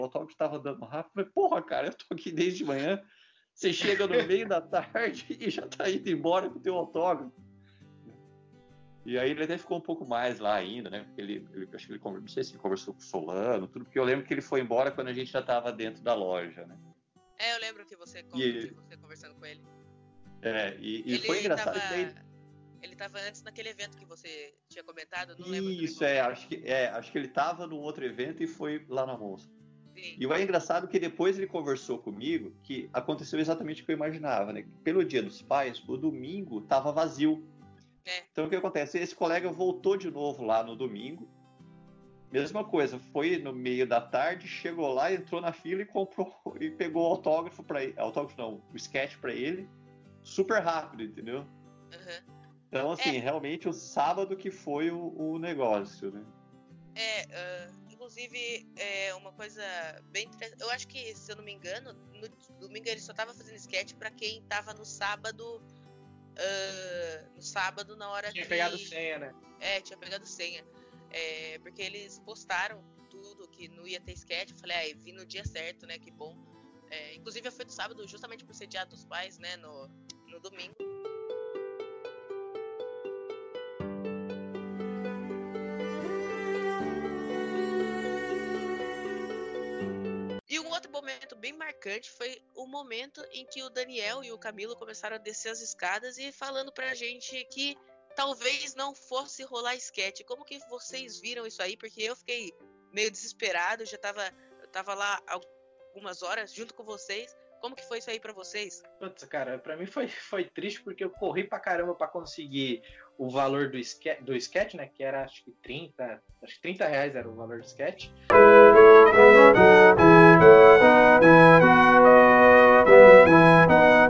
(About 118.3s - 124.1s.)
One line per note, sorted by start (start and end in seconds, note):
118.30 118.73 G#3
118.30 119.13 E4
118.30 118.71 B4
118.30 118.74 B4
118.73 119.13 A3
118.73 119.15 A4
118.73 119.05 C#5
119.05 119.12 D#5
119.12 119.54 G#3
119.12 119.34 B3
119.12 119.57 B4
119.12 119.53 E5
119.34 119.55 C#4
119.54 119.97 F#3
119.54 119.96 D#4
119.54 119.96 A4
119.54 119.95 F#5
119.96 120.39 E3
119.96 120.80 E4
119.96 120.37 G#4
119.96 120.39 G#5
120.39 120.81 A3
120.39 120.78 C#5
120.39 121.21 F#5
120.78 121.21 B3
120.78 121.21 D#4
120.78 124.09 B4
121.21 121.61 E3
121.21 121.62 E4
121.21 121.60 G#5
121.60 122.85 B3
121.60 122.86 F#4
121.60 122.01 F#5
122.04 122.85 D#5
122.85 123.05 G3
122.85 123.29 B3
122.85 123.26 E5
123.05 123.25 F#3
123.25 123.67 E3
123.25 123.68 E4
123.25 123.67 G#5
123.68 124.09 B3
123.68 124.09 D#4
123.68 124.09 F#5